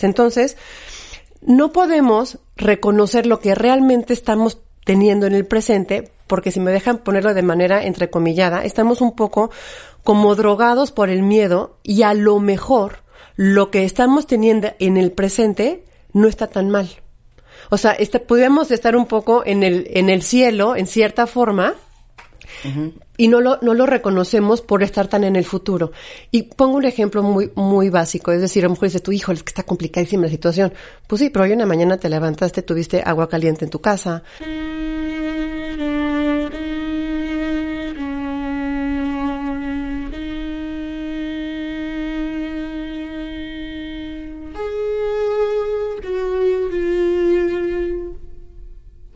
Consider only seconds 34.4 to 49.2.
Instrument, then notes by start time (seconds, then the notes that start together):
viola
34.40 D#4
35.78 D4
36.52 D#4
37.96 C#4
40.11 D#4
44.55 G#4
46.03 F#4
46.70 F4